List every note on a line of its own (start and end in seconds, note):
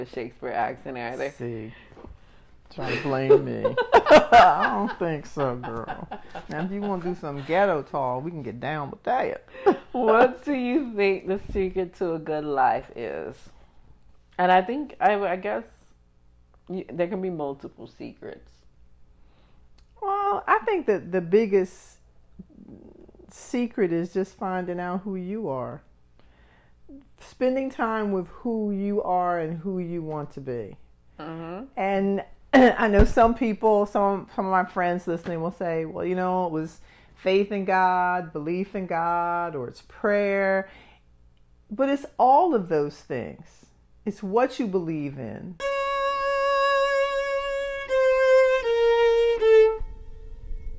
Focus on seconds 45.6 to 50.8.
45.60 47.88 C#5
47.88 48.62 C5
48.62 49.38 A#4
49.40 49.78 A4